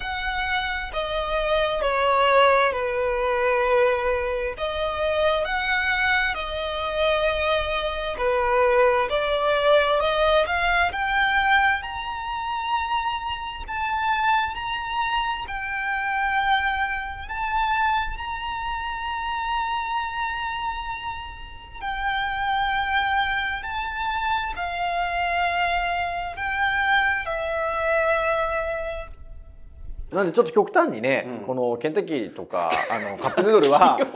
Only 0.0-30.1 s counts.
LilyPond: \new Staff \with { instrumentName = "violin" } { \time 4/4 \tempo 4 = 66 fis''4 dis''4 cis''4 b'4~ | b'4 dis''4 fis''4 dis''4~ | dis''4 b'4 d''4 dis''8 f''8 | g''4 ais''2 a''4 |
ais''4 g''2 a''4 | ais''1 | g''2 a''4 f''4~ | f''4 g''4 e''2 | }